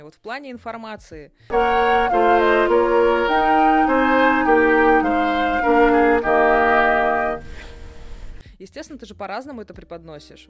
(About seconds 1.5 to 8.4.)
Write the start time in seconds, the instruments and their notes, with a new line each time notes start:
1.50 bassoon A#3, clarinet A#4, oboe C#5, flute F#5
2.09 bassoon A3, clarinet F4, oboe C5, flute F5
2.39 flute D#5
2.67 bassoon A#3, oboe A#4, flute C#5
3.28 bassoon D#4, clarinet D#4, flute G5
3.87 bassoon C4, oboe C5, flute G#5
4.44 bassoon A#3, oboe G4, flute G5
5.01 bassoon G#3, oboe C5, flute F5
5.61 bassoon A#3, clarinet D4, oboe A#4
5.92 oboe G#4
6.22 bassoon D#3, clarinet A#3, oboe G4, flute D#5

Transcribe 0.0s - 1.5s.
Вот в плане информации,